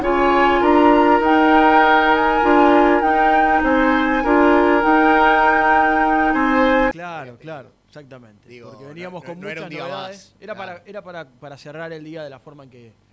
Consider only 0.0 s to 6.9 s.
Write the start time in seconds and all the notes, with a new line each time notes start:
0.00 C#3 F4 C#5 G#5
0.60 D4 A#4 A#5
1.20 D#4 G5
2.13 G#5
2.42 D4 F4
3.01 D#4 G5
3.63 C4 C5 G#5
4.23 D4 F4 A#4
4.81 D#4 G5
6.33 C4 C5 G#5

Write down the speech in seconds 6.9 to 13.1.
Claro, Eh, claro, exactamente. digo, Porque veníamos no- con no era muchas un día novedades. más, Era, claro. para, era para, para cerrar el día de la forma en que,